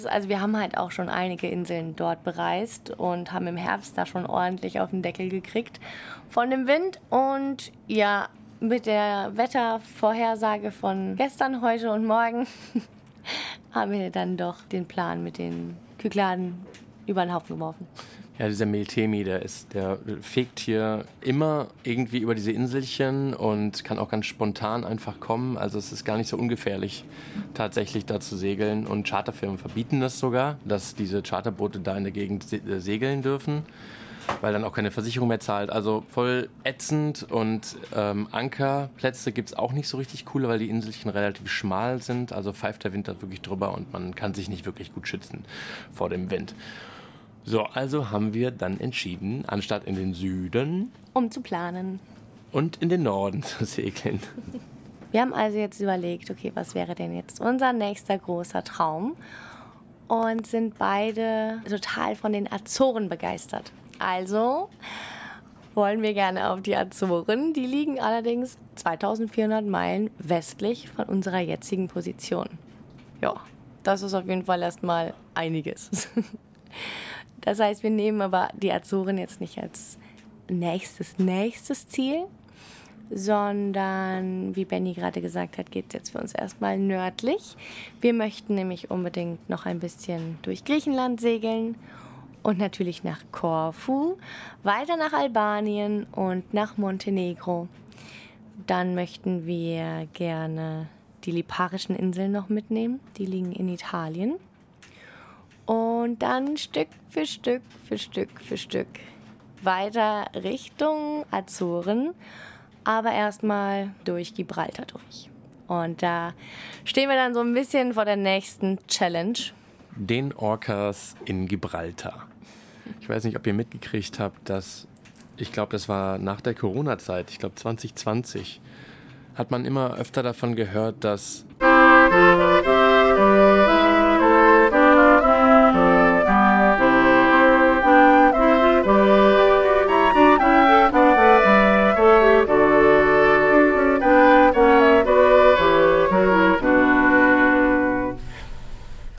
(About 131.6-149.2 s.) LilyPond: <<
  \new Staff \with { instrumentName = "flute" } { \time 4/4 \tempo 4 = 116 c''4. d''8 e''4 d''4 | e''4 c''4 d''4 e''4 | d''2 c''2 | g''4 e''4 d''2 |
ais''4 g''4 fis''4 e''4~ | e''4 d''2. | g''4 fis''8 e''8 d''4 cis''4~ | cis''4 b'2. | }
  \new Staff \with { instrumentName = "oboe" } { \time 4/4 g'4 a'8 b'8 c''4 b'4~ | b'4 a'4 g'8 f'8 e'4 | a'4 g'2.~ | g'4 c''4 b'2 |
cis''8 d''8 e''4 d''2 | cis''4 a'2. | b'4 cis''4 b'2 | ais'4 fis'2. | }
  \new Staff \with { instrumentName = "clarinet" } { \time 4/4 e'4 f'4 g'2 | e'2 d'4 c'4~ | c'4 b4 e'2 | d'4 e'8 f'8 g'2~ |
g'8 fis'8 e'8 a'8 d'8 b'4. | a'8 g'8 fis'2. | d'4 cis'4 fis'4 g'4 | fis'8 e'8 d'2. | }
  \new Staff \with { instrumentName = "bassoon" } { \time 4/4 c'4 f4 c'4 g4 | gis4 a4 b4 c'4 | f4 g4 c4 c'4 | b4 c'4 g4 g'8 fis'8 |
e'8 d'8 cis'4 b8 a8 g4 | a4 d2 d'8 cis'8 | b4 ais4 b4 e4 | fis4 b,2. | }
>>